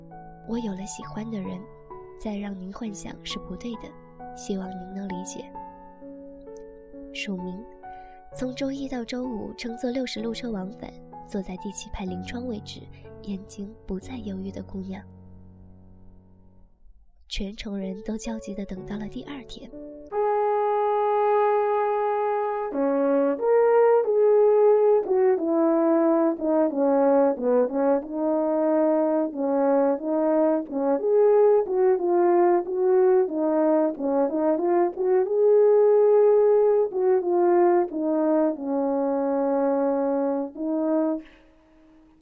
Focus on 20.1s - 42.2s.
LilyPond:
\new Staff \with { instrumentName = "horn" } { \time 4/4 \tempo 4 = 91 gis'1 | cis'4 ais'4 gis'4. fis'8 | e'4. dis'8 cis'4 b8 cis'8 | dis'2 cis'4 dis'4 |
cis'8 gis'4 fis'8 f'4 fis'4 | dis'4 cis'8 dis'8 f'8 fis'8 gis'4~ | gis'4. fis'8 f'4 dis'4 | cis'2. dis'4 | }